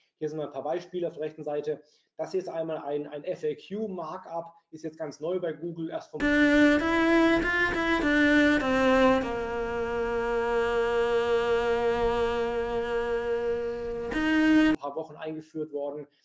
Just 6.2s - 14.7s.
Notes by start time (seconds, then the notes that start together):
6.20 D4
6.80 E4
7.42 F4
7.74 E4
8.01 D4
8.60 C4
9.22 A#3
14.13 D#4